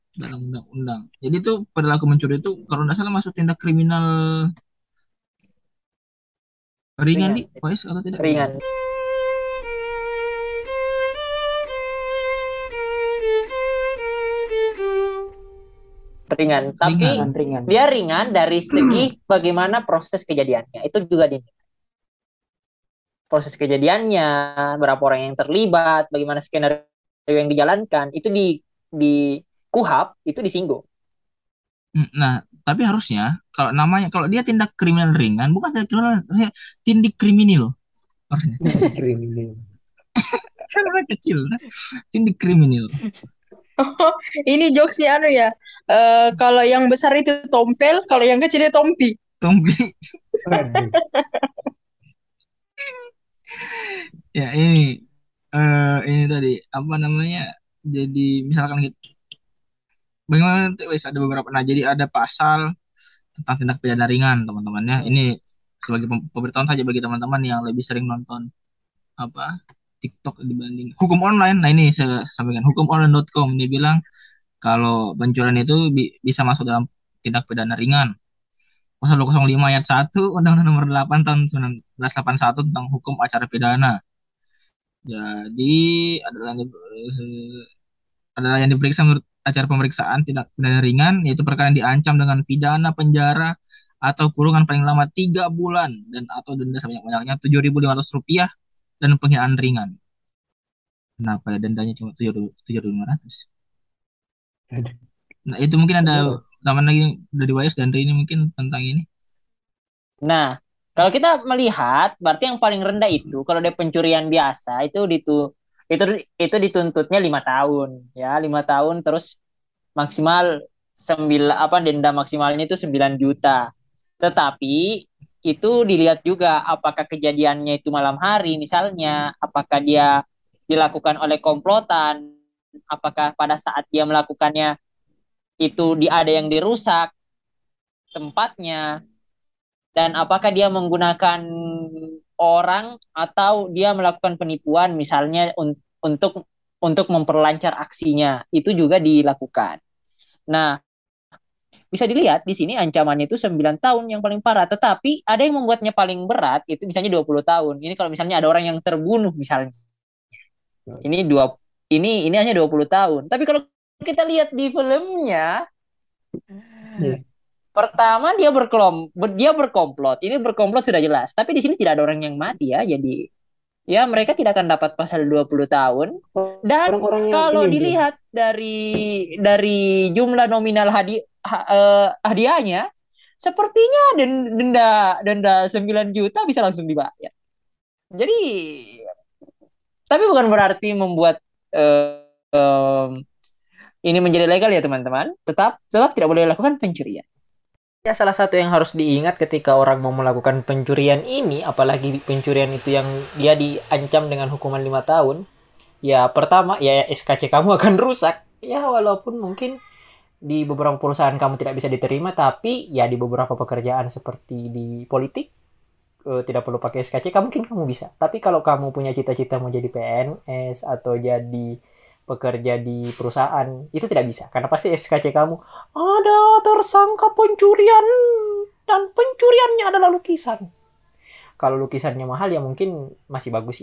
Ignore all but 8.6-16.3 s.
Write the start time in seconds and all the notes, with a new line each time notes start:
8.60 C5
9.62 A#4
10.66 C5
11.14 D5
11.67 C5
12.70 A#4
13.20 A4
13.49 C5
13.97 A#4
14.49 A4
14.77 G4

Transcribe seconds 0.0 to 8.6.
dalam undang-undang. Jadi itu perilaku mencuri itu kalau tidak salah masuk tindak kriminal ringan, ringan. di Wais atau tidak? Ringan,